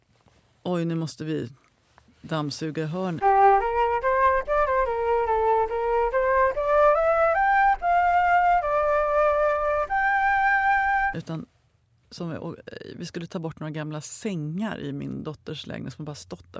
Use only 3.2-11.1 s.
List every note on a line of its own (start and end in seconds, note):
3.21 3.60 G4
3.60 4.01 A#4
4.02 4.43 C5
4.47 4.66 D5
4.66 4.85 C5
4.85 5.26 A#4
5.26 5.68 A4
5.69 6.11 A#4
6.11 6.53 C5
6.55 6.94 D5
6.94 7.34 E5
7.34 7.76 G5
7.81 8.61 F5
8.61 9.86 D5
9.88 11.13 G5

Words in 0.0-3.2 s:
Oj, nu måste vi dammsuga hörn.